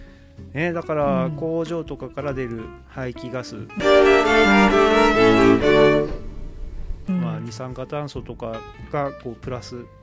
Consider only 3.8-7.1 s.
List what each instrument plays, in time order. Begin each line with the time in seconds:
3.80 cello A#3, viola D4, violin G4 D5
4.05 violin E5
4.25 cello A3, violin A4 F5
4.45 cello G3, violin A#4
4.70 cello A3, violin G4 E5
4.91 violin A#4
5.14 cello A2, viola C#4, violin A4
5.36 violin G4
5.58 cello D3, viola A3, violin F#4 D5